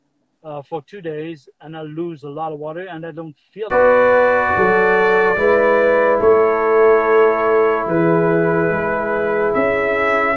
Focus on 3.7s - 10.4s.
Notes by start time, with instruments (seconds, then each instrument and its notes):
3.70 tuba B3, trombone F#4, horn B4, trumpet D5
4.56 tuba F#3, horn A4
5.35 tuba G#3, trombone E4, horn B4
6.20 tuba A3, horn A4, trumpet C#5
7.86 tuba E3, horn G#4, trumpet B4
8.69 tuba G#3
9.54 tuba C#4, trumpet E5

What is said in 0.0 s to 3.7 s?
uh, for two days, and I lose a lot of water, and I don't feel